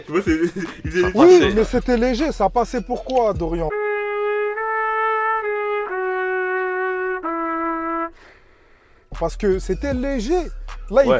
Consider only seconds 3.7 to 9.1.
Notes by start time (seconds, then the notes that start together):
3.70 G#4
4.55 A4
5.42 G#4
5.89 F#4
7.23 E4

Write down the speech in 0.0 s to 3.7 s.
Tu vois, il Oui, passait. mais c'était léger. Ça passait pourquoi, Dorian?